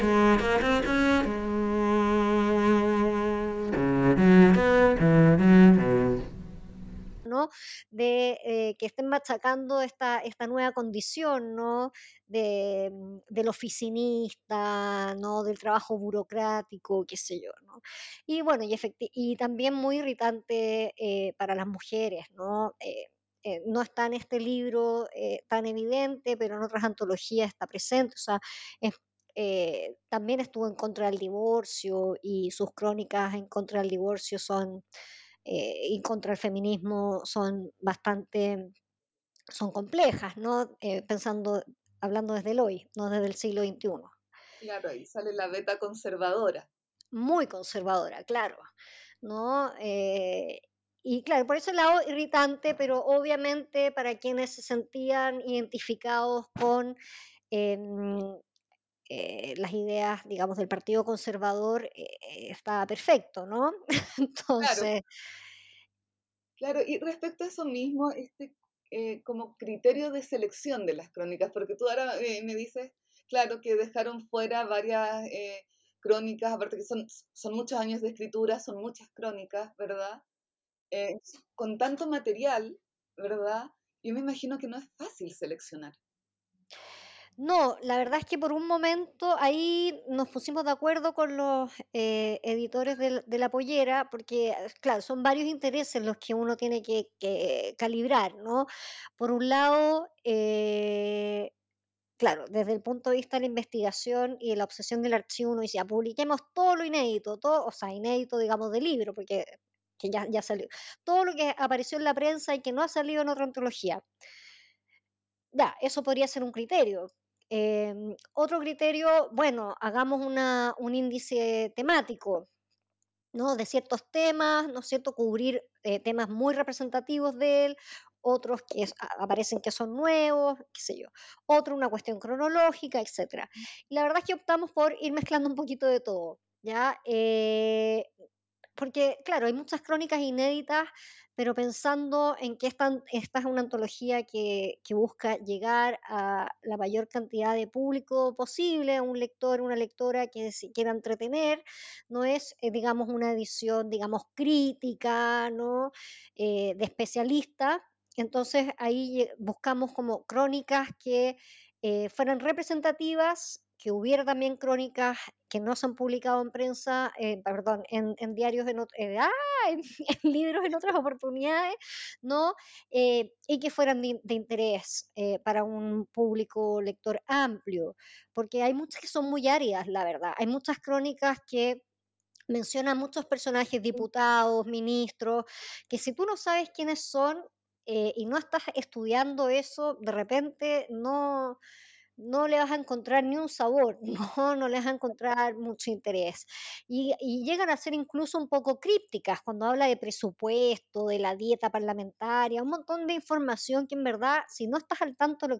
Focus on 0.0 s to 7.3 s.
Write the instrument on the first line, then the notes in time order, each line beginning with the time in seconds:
cello
0.00 G#3
0.39 A#3
0.61 C4
0.85 C#4
1.24 G#3
3.75 C#3
4.16 F#3
4.54 B3
4.99 E3
5.38 F#3
5.77 B2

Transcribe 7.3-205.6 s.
¿no? De eh, que estén machacando esta, esta nueva condición, ¿no? De, mm, del oficinista, ¿no? Del trabajo burocrático, qué sé yo, ¿no? Y bueno, y, y también muy irritante eh, para las mujeres, ¿no? Eh, no está en este libro eh, tan evidente, pero en otras antologías está presente. O sea, eh, también estuvo en contra del divorcio y sus crónicas en contra del divorcio son y contra el feminismo son bastante son complejas, ¿no? pensando, hablando desde el hoy, no desde el siglo XXI. Claro, ahí sale la beta conservadora. Muy conservadora, claro. ¿no? Y claro, por eso el lado irritante, pero obviamente para quienes se sentían identificados con em, eh, las ideas, digamos, del Partido Conservador, eh, estaba perfecto, ¿no? Entonces... Claro. y respecto a eso mismo, este eh, como criterio de selección de las crónicas, porque tú ahora me dices, claro, que dejaron fuera varias crónicas, aparte que son, son muchos años de escritura, son muchas crónicas, ¿verdad? Eh, con tanto material, ¿verdad? Yo me imagino que no es fácil seleccionar. No, la verdad es que por un momento ahí nos pusimos de acuerdo con los eh, editores de, la pollera, porque, claro, son varios intereses los que uno tiene que, calibrar, ¿no? Por un lado, eh, claro, desde el punto de vista de la investigación y de la obsesión del archivo, uno dice, publiquemos todo lo inédito, todo, o sea, inédito, digamos, del libro, porque que ya, ya salió. Todo lo que apareció en la prensa y que no ha salido en otra antología. Ya, eso podría ser un criterio. Em, otro criterio, bueno, hagamos una, un índice temático, ¿no? De ciertos temas, ¿no es cierto? Cubrir eh, temas muy representativos de él, otros que aparecen que son nuevos, qué sé yo, otro una cuestión cronológica, etc. Y la verdad es que optamos por ir mezclando un poquito de todo, ¿ya? Eh, porque, claro, hay muchas crónicas inéditas, pero pensando en que esta, es una antología que, busca llegar a la mayor cantidad de público posible, a un lector, una lectora que quiera entretener, no es, eh, digamos, una edición, digamos, crítica, ¿no? Eh, de especialista. Entonces ahí buscamos como crónicas que eh, fueran representativas que hubiera también crónicas que no se han publicado en prensa, eh, perdón, en, diarios, en, eh, ah, en, libros en otras oportunidades, ¿no? Eh, y que fueran de, interés para un público lector amplio, porque hay muchas que son muy áridas, la verdad. Hay muchas crónicas que mencionan muchos personajes, diputados, ministros, que si tú no sabes quiénes son y no estás estudiando eso, de repente no no le vas a encontrar ni un sabor, no, no le vas a encontrar mucho interés. Y, llegan a ser incluso un poco crípticas cuando habla de presupuesto, de la dieta parlamentaria, un montón de información que en verdad, si no estás al tanto de lo